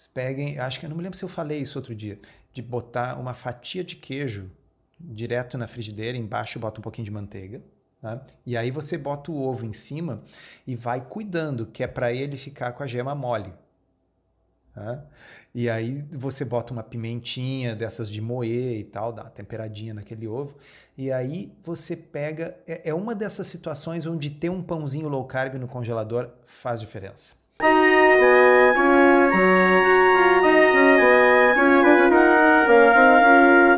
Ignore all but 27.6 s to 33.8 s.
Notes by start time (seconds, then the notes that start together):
27.60 D#4 F#4 D#5 A#5
28.18 B3 G#5
28.74 C#4 F4 C#5
29.30 F#3 F#4 A#5
29.82 F#4
30.14 F4
30.42 D#4 D#5
30.72 C#4
30.96 B3 G#5
31.55 C#4 F4 C#5
31.83 D4 B4
31.97 C#4
32.09 D#4 A#4 F#5
32.39 D#4
32.65 A#3 C#4 F5
32.94 C4 D#4
33.20 C#4 F4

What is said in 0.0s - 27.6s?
Peguem, acho que eu não me lembro se eu falei isso outro dia, de botar uma fatia de queijo direto na frigideira, embaixo bota um pouquinho de manteiga. Tá? E aí você bota o ovo em cima e vai cuidando, que é para ele ficar com a gema mole. Né? E aí você bota uma pimentinha dessas de moer e tal, dá uma temperadinha naquele ovo. E aí você pega. É, é uma dessas situações onde ter um pãozinho low carb no congelador faz diferença.